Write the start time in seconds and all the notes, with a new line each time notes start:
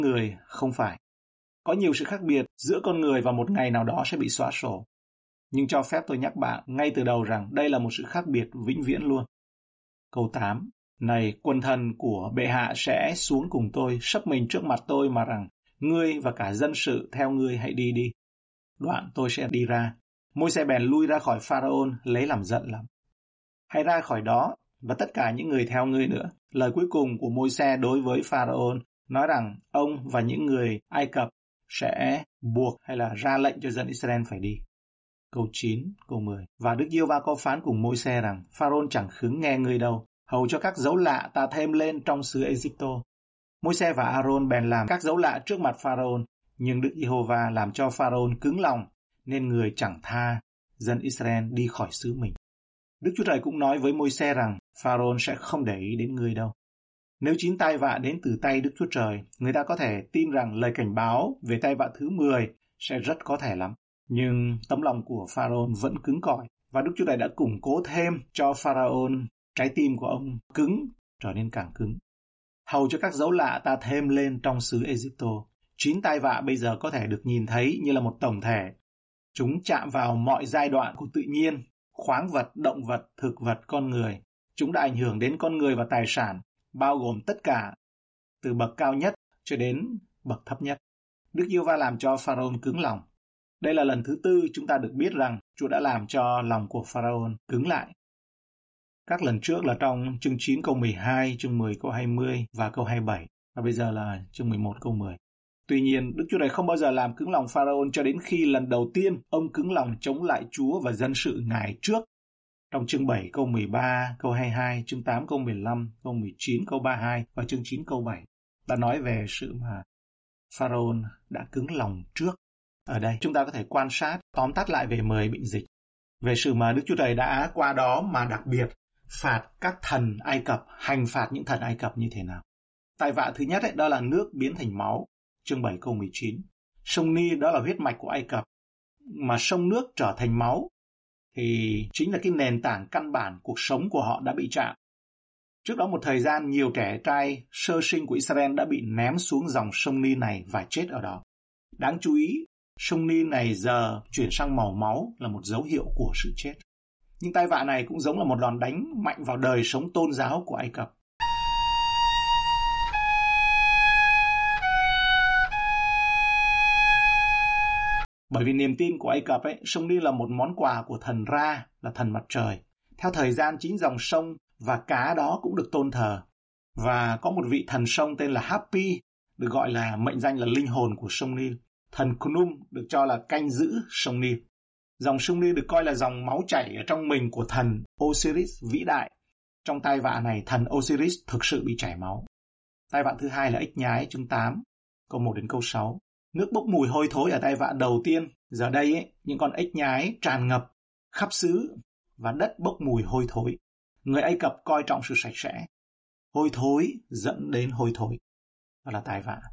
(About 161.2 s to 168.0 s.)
161.20 A#5
162.92 G#5
164.61 F#5
165.51 G#5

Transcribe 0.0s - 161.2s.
người không phải. Có nhiều sự khác biệt giữa con người và một ngày nào đó sẽ bị xóa sổ. Nhưng cho phép tôi nhắc bạn ngay từ đầu rằng đây là một sự khác biệt vĩnh viễn luôn. Câu 8. Này, quân thần của bệ hạ sẽ xuống cùng tôi, sắp mình trước mặt tôi mà rằng, ngươi và cả dân sự theo ngươi hãy đi đi. Đoạn tôi sẽ đi ra. Môi xe bèn lui ra khỏi Pharaon lấy làm giận lắm. Hãy ra khỏi đó và tất cả những người theo ngươi nữa. Lời cuối cùng của môi xe đối với Pharaon nói rằng ông và những người Ai Cập sẽ buộc hay là ra lệnh cho dân Israel phải đi. Câu 9, câu 10. Và Đức Yêu Va có phán cùng môi xe rằng Pharaon chẳng khứng nghe người đâu, hầu cho các dấu lạ ta thêm lên trong xứ Egypto. Môi xe và Aaron bèn làm các dấu lạ trước mặt Pharaoh, nhưng Đức Giê-hô-va làm cho Pharaoh cứng lòng, nên người chẳng tha dân Israel đi khỏi xứ mình. Đức Chúa Trời cũng nói với môi xe rằng Pharaoh sẽ không để ý đến người đâu. Nếu chín tai vạ đến từ tay Đức Chúa Trời, người ta có thể tin rằng lời cảnh báo về tai vạ thứ 10 sẽ rất có thể lắm. Nhưng tấm lòng của Pharaoh vẫn cứng cỏi và Đức Chúa Trời đã củng cố thêm cho Pharaoh trái tim của ông cứng trở nên càng cứng. Hầu cho các dấu lạ ta thêm lên trong xứ Egypto. Chín tai vạ bây giờ có thể được nhìn thấy như là một tổng thể. Chúng chạm vào mọi giai đoạn của tự nhiên, khoáng vật, động vật, thực vật, con người. Chúng đã ảnh hưởng đến con người và tài sản, bao gồm tất cả, từ bậc cao nhất cho đến bậc thấp nhất. Đức Yêu Va làm cho Pharaoh cứng lòng. Đây là lần thứ tư chúng ta được biết rằng Chúa đã làm cho lòng của Pharaoh cứng lại. Các lần trước là trong chương 9 câu 12, chương 10 câu 20 và câu 27. Và bây giờ là chương 11 câu 10. Tuy nhiên, Đức Chúa Trời không bao giờ làm cứng lòng Pharaoh cho đến khi lần đầu tiên ông cứng lòng chống lại Chúa và dân sự Ngài trước. Trong chương 7 câu 13, câu 22, chương 8 câu 15, câu 19 câu 32 và chương 9 câu 7 ta nói về sự mà Pharaoh đã cứng lòng trước. Ở đây chúng ta có thể quan sát tóm tắt lại về mời bệnh dịch. Về sự mà Đức Chúa Trời đã qua đó mà đặc biệt phạt các thần Ai Cập, hành phạt những thần Ai Cập như thế nào. Tài vạ thứ nhất ấy, đó là nước biến thành máu, chương 7 câu 19. Sông Ni đó là huyết mạch của Ai Cập, mà sông nước trở thành máu thì chính là cái nền tảng căn bản cuộc sống của họ đã bị chạm. Trước đó một thời gian nhiều trẻ trai sơ sinh của Israel đã bị ném xuống dòng sông Ni này và chết ở đó. Đáng chú ý, sông Ni này giờ chuyển sang màu máu là một dấu hiệu của sự chết. Nhưng tai vạ này cũng giống là một đòn đánh mạnh vào đời sống tôn giáo của Ai Cập.